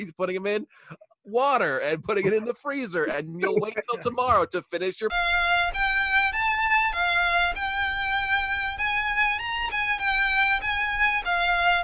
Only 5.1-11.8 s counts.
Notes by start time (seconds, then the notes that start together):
5.10 F5
5.73 G5
6.32 A5
6.92 F5
7.55 G5
8.77 G#5
9.39 A#5
9.71 G#5
9.99 G5
10.61 G#5
11.24 F5